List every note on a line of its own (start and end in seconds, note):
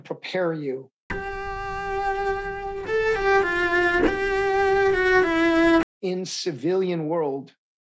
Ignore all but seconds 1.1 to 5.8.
1.10 2.84 G4
2.86 3.15 A4
3.15 3.43 G4
3.43 4.01 F4
4.07 4.93 G4
4.93 5.23 F#4
5.23 5.81 E4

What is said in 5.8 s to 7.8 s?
in civilian world